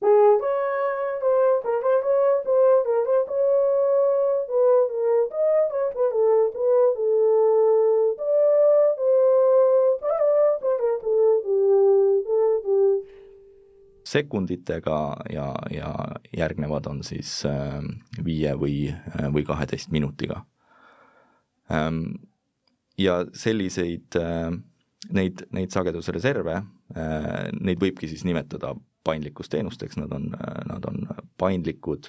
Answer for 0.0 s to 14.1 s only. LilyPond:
\new Staff \with { instrumentName = "horn" } { \time 4/4 \tempo 4 = 147 gis'4 cis''2 c''4 | ais'8 c''8 cis''4 c''4 ais'8 c''8 | cis''2. b'4 | ais'4 dis''4 cis''8 b'8 a'4 |
b'4 a'2. | d''2 c''2~ | c''8 d''16 e''16 d''4 c''8 ais'8 a'4 | g'2 a'4 g'4 | }